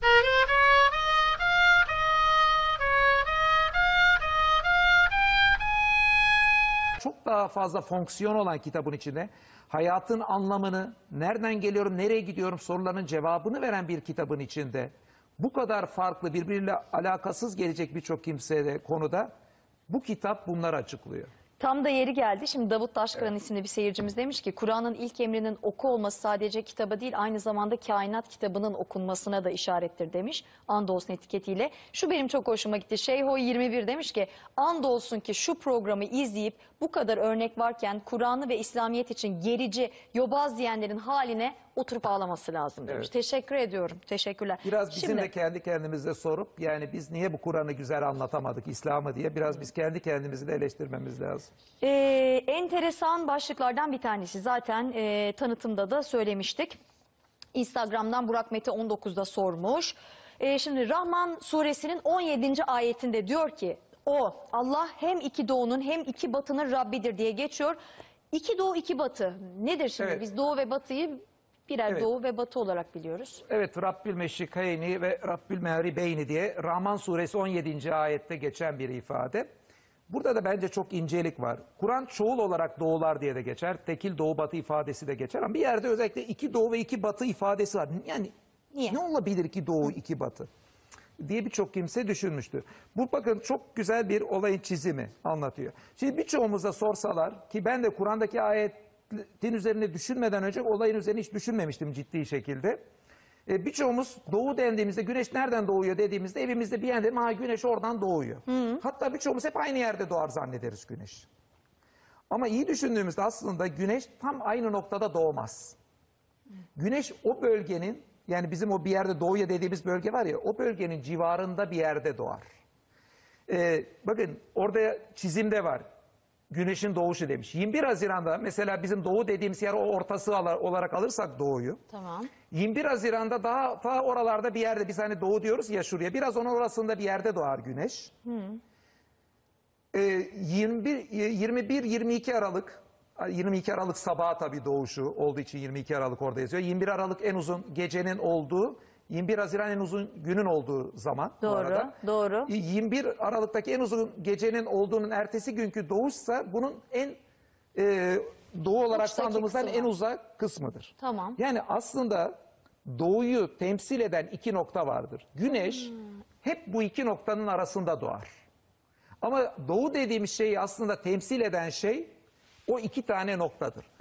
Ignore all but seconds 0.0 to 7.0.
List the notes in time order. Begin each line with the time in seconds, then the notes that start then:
0.02 A#4
0.22 C5
0.47 C#5
0.91 D#5
1.39 F5
1.87 D#5
2.79 C#5
3.25 D#5
3.73 F5
4.20 D#5
4.63 F5
5.11 G5
5.59 G#5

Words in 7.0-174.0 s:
çok daha fazla fonksiyon olan kitabın içinde hayatın anlamını, nereden geliyorum, nereye gidiyorum sorularının cevabını veren bir kitabın içinde bu kadar farklı birbiriyle alakasız gelecek birçok kimseye konuda bu kitap bunları açıklıyor. Tam da yeri geldi. Şimdi Davut Taşkıran isimli bir seyircimiz demiş ki Kur'an'ın ilk emrinin oku olması sadece kitaba değil aynı zamanda kainat kitabının okunmasına da işarettir demiş. Andolsun etiketiyle. Şu benim çok hoşuma gitti. Şeyho 21 demiş ki andolsun ki şu programı izleyip bu kadar örnek varken Kur'an'ı ve İslamiyet için gerici, yobaz diyenlerin haline oturup ağlaması lazım demiş. Evet. Teşekkür ediyorum. Teşekkürler. Biraz bizim Şimdi- de kendi kendimize sorup yani biz niye bu Kur'an'ı güzel anlatamadık İslam'ı diye biraz biz kendi kendimizi de eleştirmemiz lazım. Ee, enteresan başlıklardan bir tanesi zaten e, tanıtımda da söylemiştik. Instagram'dan Burak Mete 19'da sormuş. Ee, şimdi Rahman suresinin 17. ayetinde diyor ki o Allah hem iki doğunun hem iki batının Rabbidir diye geçiyor. İki doğu iki batı nedir şimdi Evet. biz doğu ve batıyı birer Evet. doğu ve batı olarak biliyoruz. Evet Rabbil Meşrikayni ve Rabbil Mehribeyni diye Rahman suresi 17. ayette geçen bir ifade. Burada da bence çok incelik var. Kur'an çoğul olarak doğular diye de geçer. Tekil doğu batı ifadesi de geçer. Ama bir yerde özellikle iki doğu ve iki batı ifadesi var. Yani Niye? ne olabilir iki doğu iki batı? diye birçok kimse düşünmüştü. Bu bakın çok güzel bir olayın çizimi anlatıyor. Şimdi birçoğumuza sorsalar ki ben de Kur'an'daki ayetin üzerine düşünmeden önce olayın üzerine hiç düşünmemiştim ciddi şekilde. E, birçoğumuz doğu dendiğimizde güneş nereden doğuyor dediğimizde evimizde bir yerde ha güneş oradan doğuyor. Hatta birçoğumuz hep aynı yerde doğar zannederiz güneş. Ama iyi düşündüğümüzde aslında güneş tam aynı noktada doğmaz. Güneş o bölgenin yani bizim o bir yerde doğuya dediğimiz bölge var ya o bölgenin civarında bir yerde doğar. Ee, bakın orada çizimde var. Güneşin doğuşu demiş. 21 Haziran'da mesela bizim doğu dediğimiz yer o ortası olarak alırsak doğuyu. Tamam. 21 Haziran'da daha ta oralarda bir yerde biz hani doğu diyoruz ya şuraya biraz onun orasında bir yerde doğar güneş. Ee, 21 21 22 Aralık 22 Aralık sabahı tabii doğuşu olduğu için 22 Aralık orada yazıyor. 21 Aralık en uzun gecenin olduğu 21 Haziran en uzun günün olduğu zaman Doğru, arada. doğru. 21 Aralık'taki en uzun gecenin olduğunun ertesi günkü doğuşsa bunun en e, doğu olarak sandığımızdan en uzak kısmıdır. Tamam. Yani aslında doğuyu temsil eden iki nokta vardır. Güneş hep bu iki noktanın arasında doğar. Ama doğu dediğimiz şeyi aslında temsil eden şey o iki tane noktadır.